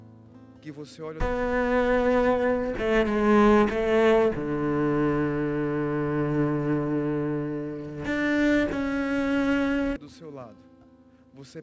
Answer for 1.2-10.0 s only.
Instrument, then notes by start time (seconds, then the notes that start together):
cello
1.20 B3
2.78 A3
3.06 G#3
3.69 A3
4.35 D3
8.05 D4
8.71 C#4